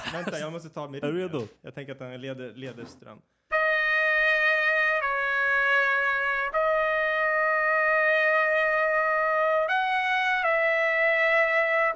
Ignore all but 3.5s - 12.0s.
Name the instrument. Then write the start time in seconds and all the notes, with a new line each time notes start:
trumpet
3.51 D#5
5.01 C#5
6.53 D#5
9.68 F#5
10.43 E5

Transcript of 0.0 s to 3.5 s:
Vänta, jag måste ta mig Är du redo? Jag tänker att den leder, leder ström.